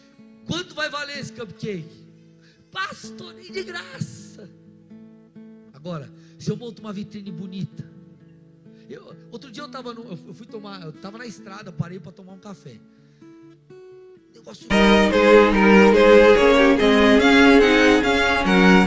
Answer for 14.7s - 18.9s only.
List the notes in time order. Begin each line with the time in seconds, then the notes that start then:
14.70 G3 D#4 A#4 D#5
15.10 G#3 G#4 C5
15.52 G3 A#4
15.92 G#3 G#4 C5
16.35 A#3 C#4 C#5
16.57 G4
16.75 G#3 C4 G#4 D#5
17.17 C#4 F5
17.58 C4 D#4 F#5
18.03 C#4 F5
18.44 F#3 A#4 F#5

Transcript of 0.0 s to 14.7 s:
Quanto vai valer esse cupcake? Pastor, nem de graça. Agora, se eu monto uma vitrine bonita. Eu, outro dia eu estava eu fui tomar, eu estava na estrada, parei para tomar um café. Negócio